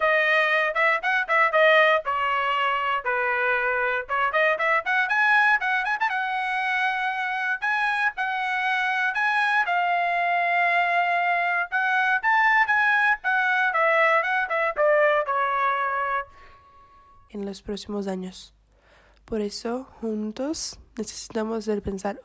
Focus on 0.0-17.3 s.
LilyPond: \new Staff \with { instrumentName = "trumpet" } { \time 4/4 \tempo 4 = 118 dis''4. e''8 fis''8 e''8 dis''4 | cis''2 b'2 | cis''8 dis''8 e''8 fis''8 gis''4 fis''8 gis''16 a''16 | fis''2. gis''4 |
fis''2 gis''4 f''4~ | f''2. fis''4 | a''4 gis''4 fis''4 e''4 | fis''8 e''8 d''4 cis''2 | }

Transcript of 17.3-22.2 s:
en los próximos años. Por eso, juntos, necesitamos repensar